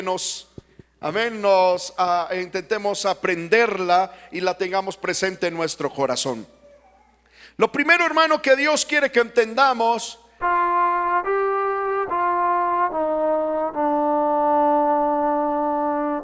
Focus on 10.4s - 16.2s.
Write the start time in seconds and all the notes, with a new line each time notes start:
10.41 F4
11.24 G4
12.09 F4
12.91 D#4
13.73 D4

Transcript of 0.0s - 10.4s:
nos, amén, nos ah, intentemos aprenderla y la tengamos presente en nuestro corazón. Lo primero, hermano, que Dios quiere que entendamos